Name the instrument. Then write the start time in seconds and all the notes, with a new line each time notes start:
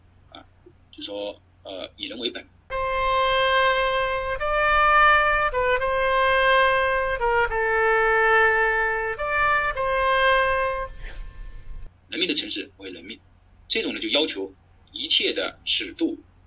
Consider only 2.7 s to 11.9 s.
oboe
2.70 C5
4.39 D5
5.52 B4
5.79 C5
7.19 A#4
7.49 A4
9.17 D5
9.75 C5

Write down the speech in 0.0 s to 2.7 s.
啊，就说呃以人为本，